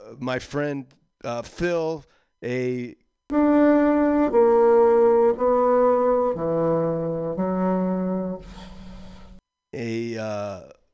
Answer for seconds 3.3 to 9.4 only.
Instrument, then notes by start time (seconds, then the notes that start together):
bassoon
3.30 D4
4.31 A#3
5.37 B3
6.34 E3
7.36 F#3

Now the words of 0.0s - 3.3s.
my friend uh, Phil, a